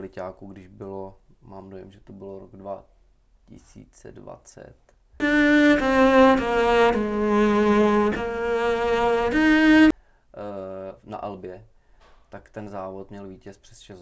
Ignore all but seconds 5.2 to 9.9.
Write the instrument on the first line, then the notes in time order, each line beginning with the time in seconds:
cello
5.20 D4
5.79 C4
6.38 A#3
6.93 G#3
8.15 A#3
9.32 D#4